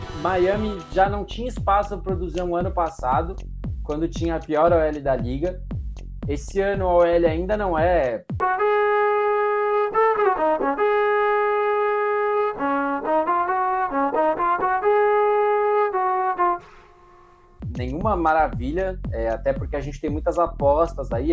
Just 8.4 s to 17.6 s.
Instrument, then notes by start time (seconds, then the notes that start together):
trombone
8.40 F#4
8.58 G#4
9.93 A4
10.17 G#4
10.25 F#4
10.37 D#4
10.61 C#4
10.77 G#4
12.58 C#4
13.05 D#4
13.26 F4
13.47 F#4
13.90 C#4
14.14 D#4
14.37 F4
14.60 F#4
14.82 G#4
15.92 F#4
16.37 F4